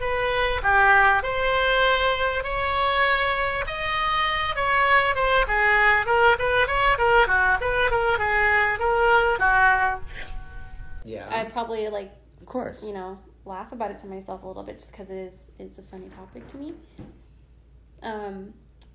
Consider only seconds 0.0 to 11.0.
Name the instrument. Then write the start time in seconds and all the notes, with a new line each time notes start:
oboe
0.00 B4
0.62 G4
1.22 C5
2.43 C#5
3.66 D#5
4.55 C#5
5.15 C5
5.47 G#4
6.06 A#4
6.38 B4
6.67 C#5
6.98 A#4
7.27 F#4
7.60 B4
7.90 A#4
8.18 G#4
8.79 A#4
9.39 F#4